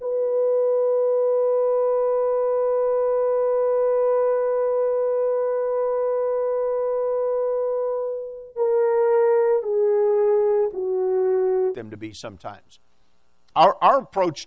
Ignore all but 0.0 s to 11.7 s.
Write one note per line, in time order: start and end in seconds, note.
0.00 8.56 B4
8.56 9.62 A#4
9.62 10.69 G#4
10.73 11.75 F#4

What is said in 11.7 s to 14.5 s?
them to be sometimes. Our, our approach